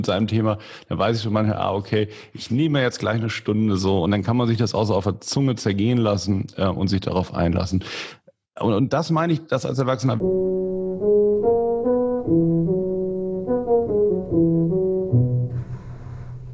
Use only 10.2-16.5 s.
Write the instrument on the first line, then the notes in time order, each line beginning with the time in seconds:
tuba
10.20 F#3
11.00 G#3
11.42 A#3
11.83 B3
12.26 E3
12.65 F#3
13.47 B3
13.67 A#3
13.88 G#3
14.08 F#3
14.31 E3
14.69 F#3
15.11 B2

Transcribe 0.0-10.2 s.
seinem Thema, dann weiß ich schon manchmal, ah, okay, ich nehme jetzt gleich eine Stunde so und dann kann man sich das auch so auf der Zunge zergehen lassen äh, und sich darauf einlassen. Und, und das meine ich, das als Erwachsener,